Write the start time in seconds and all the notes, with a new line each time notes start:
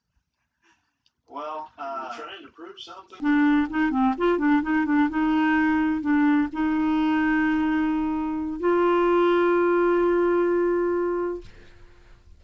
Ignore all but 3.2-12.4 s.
3.20 D4
3.69 D#4
3.90 C4
4.18 F4
4.38 D4
4.62 D#4
4.85 D4
5.09 D#4
6.01 D4
6.52 D#4
8.59 F4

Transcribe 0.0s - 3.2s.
Well, uh, Are you trying to prove something?